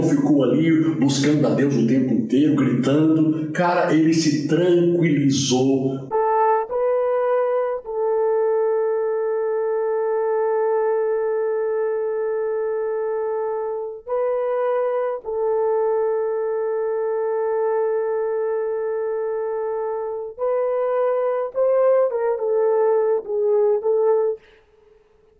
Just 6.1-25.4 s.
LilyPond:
\new Staff \with { instrumentName = "horn" } { \time 4/4 \tempo 4 = 105 a'4 b'2 a'4~ | a'1~ | a'1~ | a'2 b'2 |
a'1~ | a'1~ | a'4 b'2 c''4 | ais'8 a'4. gis'4 a'4 | }